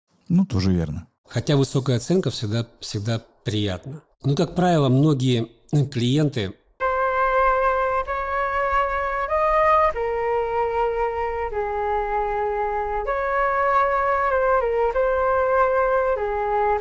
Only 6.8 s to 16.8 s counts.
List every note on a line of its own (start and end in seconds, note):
6.80 8.04 C5
8.06 9.28 C#5
9.28 9.91 D#5
9.94 11.50 A#4
11.51 13.06 G#4
13.06 14.31 C#5
14.31 14.61 C5
14.61 14.92 A#4
14.93 16.16 C5
16.16 16.78 G#4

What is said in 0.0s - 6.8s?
Ну, тоже верно. Хотя высокая оценка всегда, всегда приятна. Ну, как правило, многие клиенты,